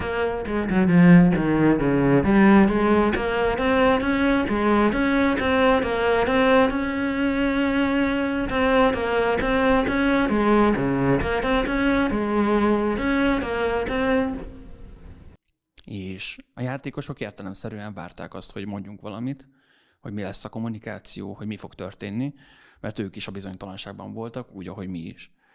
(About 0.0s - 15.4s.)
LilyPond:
\new Staff \with { instrumentName = "cello" } { \time 4/4 \tempo 4 = 134 ais4 gis8 fis8 f4 dis4 | cis4 g4 gis4 ais4 | c'4 cis'4 gis4 cis'4 | c'4 ais4 c'4 cis'4~ |
cis'2. c'4 | ais4 c'4 cis'4 gis4 | cis4 ais8 c'8 cis'4 gis4~ | gis4 cis'4 ais4 c'4 | }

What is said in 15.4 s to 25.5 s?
És a játékosok értelemszerűen várták azt, hogy mondjunk valamit, hogy mi lesz a kommunikáció, hogy mi fog történni, mert ők is a bizonytalanságban voltak, úgy, ahogy mi is.